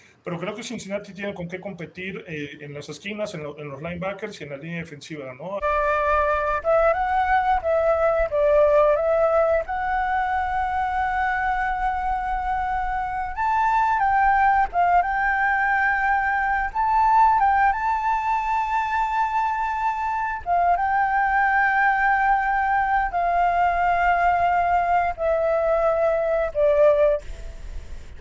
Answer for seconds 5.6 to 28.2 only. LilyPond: \new Staff \with { instrumentName = "flute" } { \time 4/4 \tempo 4 = 89 d''4. e''8 fis''4 e''4 | d''4 e''4 fis''2~ | fis''2.~ fis''8 a''8~ | a''8 g''4 f''8 g''2~ |
g''8 a''4 g''8 a''2~ | a''2 f''8 g''4.~ | g''2 f''2~ | f''4 e''2 d''4 | }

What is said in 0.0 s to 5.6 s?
Pero creo que Cincinnati tiene con qué competir en las esquinas, en, en, los linebackers y en la línea defensiva, ¿no?